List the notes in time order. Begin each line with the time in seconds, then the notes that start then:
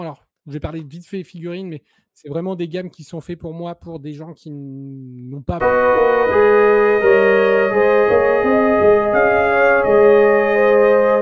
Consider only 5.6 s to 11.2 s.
5.60 B3 F#4 B4 D#5
5.95 A#3
6.31 G#3 G#4
7.00 G3 A#4 C#5
7.70 G#3 G#4 C5
8.07 A#3 C#5
8.43 C4 D#5
8.80 G#3
9.12 C#4 F5
9.50 C#5
9.83 G#3 D#5
10.54 C5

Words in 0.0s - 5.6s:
Alors, j'ai parlé vite fait figurines, mais c'est vraiment des gammes qui sont faites pour moi, pour des gens qui n'ont pas